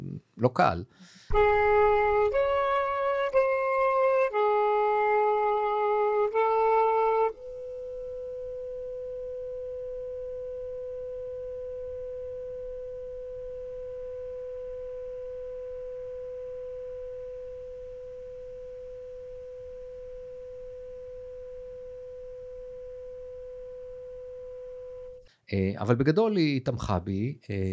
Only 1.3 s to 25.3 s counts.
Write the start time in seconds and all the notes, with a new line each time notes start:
1.32 G#4
2.30 C#5
3.32 C5
4.30 G#4
6.30 A4
7.31 B4